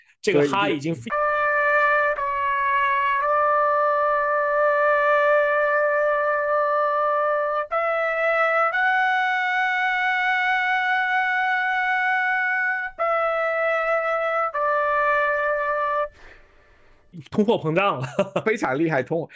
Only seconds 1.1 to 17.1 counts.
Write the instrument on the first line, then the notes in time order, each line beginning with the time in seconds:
trumpet
1.10 D5
2.17 C#5
3.21 D5
7.71 E5
8.72 F#5
12.98 E5
14.53 D5